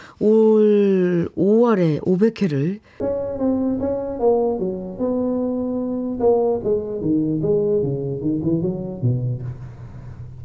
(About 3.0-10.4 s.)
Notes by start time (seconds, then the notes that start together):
3.00 C#4
3.38 C4
3.80 C#4
4.19 A#3
4.59 F#3
4.98 B3
6.20 A#3
6.63 G#3
7.00 D#3
7.42 G#3
7.82 C#3
8.21 D#3
8.43 E3
8.61 F#3
9.01 B2